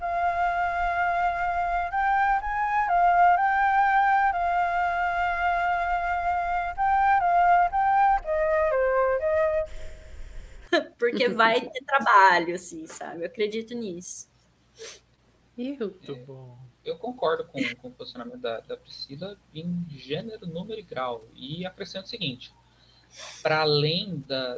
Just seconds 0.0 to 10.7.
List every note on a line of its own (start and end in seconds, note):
0.00 1.91 F5
1.91 2.39 G5
2.41 2.88 G#5
2.88 3.36 F5
3.36 4.32 G5
4.32 6.74 F5
6.76 7.20 G5
7.20 7.68 F5
7.71 8.19 G5
8.24 8.71 D#5
8.71 9.19 C5
9.19 9.68 D#5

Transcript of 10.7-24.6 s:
porque vai ter trabalho, assim, sabe? Eu acredito nisso. Muito bom. Eu concordo com, com o posicionamento da, da Priscila em gênero, número e grau. E acrescento o seguinte: para além da,